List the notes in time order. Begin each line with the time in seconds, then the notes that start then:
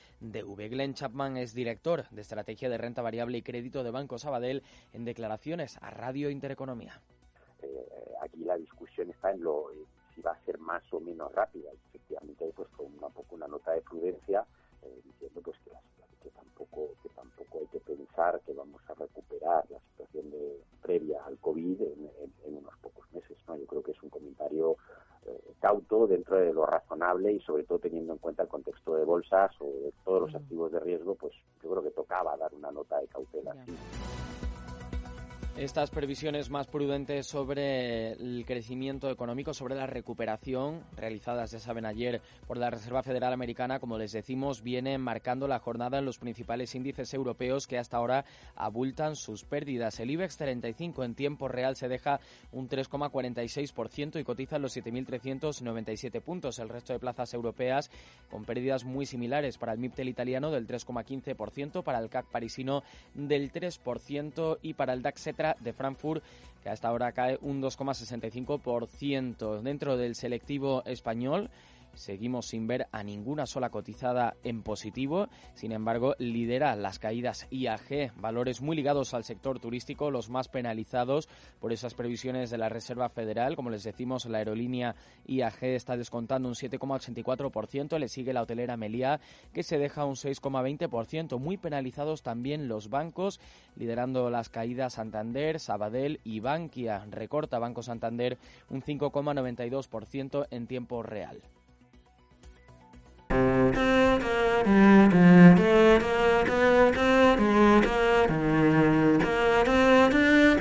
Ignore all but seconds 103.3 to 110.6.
103.30 C3
103.75 C4
104.21 A#3
104.65 G3
105.11 F3
105.57 A3
106.00 A#3
106.47 B3
106.95 C4
107.37 G#3
107.85 A#3
108.28 D#3
109.23 A#3
109.66 C4
110.11 D4